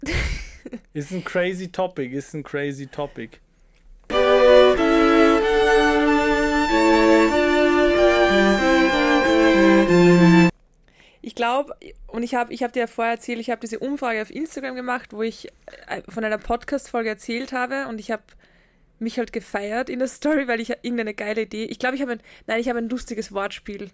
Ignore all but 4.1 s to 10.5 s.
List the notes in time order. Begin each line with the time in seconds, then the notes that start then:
4.10 B3 G4 B4 D5
4.44 F#4
4.76 C#4 E4 A4 E5
5.41 D4 F#5
6.06 A5
6.69 A3 E4 C#5
7.29 D4 F4 D5
7.96 A#3 G5
8.28 G3
8.57 C4 E4 C5
8.89 A#3 D4
9.24 A3 E4
9.53 G3
9.86 F3 F4 A5
10.18 E4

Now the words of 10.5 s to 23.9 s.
Ich glaube, und ich habe ich hab dir ja vorher erzählt, ich habe diese Umfrage auf Instagram gemacht, wo ich äh, von einer Podcast-Folge erzählt habe und ich habe mich halt gefeiert in der Story, weil ich irgendeine geile Idee. Ich glaube, ich habe ein, nein, ich habe ein lustiges Wortspiel.